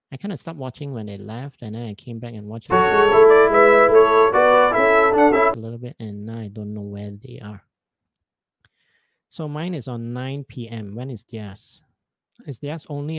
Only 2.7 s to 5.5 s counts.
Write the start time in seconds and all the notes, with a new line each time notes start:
2.70 F#3 F#4 A4 C#5
2.90 G#3
3.12 A3 E4
3.28 D5
3.49 G#3 B4 E5
3.88 A3 A4 C#5
4.32 B3 F#4 B4 D5
4.71 C#4 E4 A4 E5
5.12 D4 F#5
5.32 C#4 E4 E5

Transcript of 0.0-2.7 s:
I kind of stopped watching when they left, and then I came back and watched